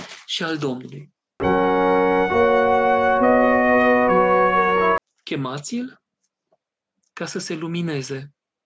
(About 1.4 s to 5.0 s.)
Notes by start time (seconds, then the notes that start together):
1.40 F#3 C#4 A#4 F#5
2.29 A#3 F#4 C#5
3.19 B3 D#5
3.68 B4
4.08 F#3 C#5
4.54 A#4
4.80 E4